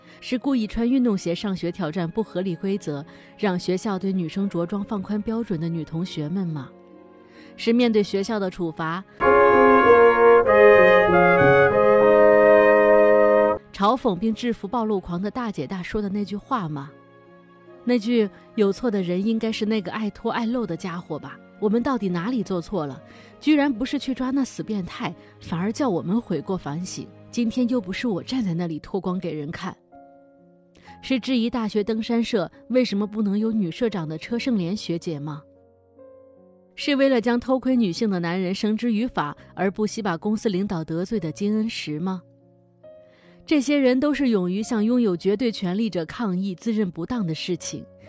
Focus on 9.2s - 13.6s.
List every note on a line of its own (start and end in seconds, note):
9.20 9.52 C#4
9.20 10.45 F4
9.20 9.84 G#4
9.20 10.44 C#5
9.52 9.83 C4
9.85 10.45 A#3
9.85 10.43 A#4
10.43 10.76 G#3
10.43 12.00 G#4
10.43 11.06 C5
10.43 11.09 D#5
10.76 11.07 F#3
11.07 11.38 F3
11.07 11.70 C#5
11.07 11.37 F5
11.37 11.69 C#3
11.37 11.69 F#5
11.69 13.56 G#3
11.69 13.57 C5
11.69 13.57 D#5
12.00 13.56 D#4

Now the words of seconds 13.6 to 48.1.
嘲讽并制服暴露狂的大姐大说的那句话吗？那句“有错的人应该是那个爱拖爱漏的家伙吧？”我们到底哪里做错了？居然不是去抓那死变态，反而叫我们悔过反省。今天又不是我站在那里脱光给人看。是质疑大学登山社为什么不能有女社长的车胜莲学姐吗？是为了将偷窥女性的男人绳之于法而不惜把公司领导得罪的金恩石吗？这些人都是勇于向拥有绝对权力者抗议自认不当的事情，